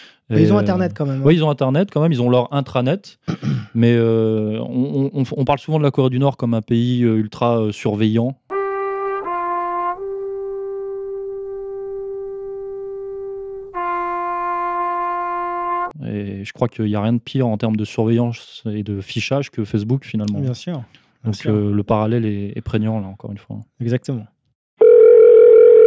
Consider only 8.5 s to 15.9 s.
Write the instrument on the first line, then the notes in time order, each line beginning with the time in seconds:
trombone
8.50 G4
9.24 F4
9.96 G4
13.73 F4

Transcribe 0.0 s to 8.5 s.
Et, ils ont Internet quand même. hein. Oui, ils ont Internet quand même, ils ont leur intranet. mais euh, on, on- on parle souvent de la Corée du Nord comme un pays ultra surveillant.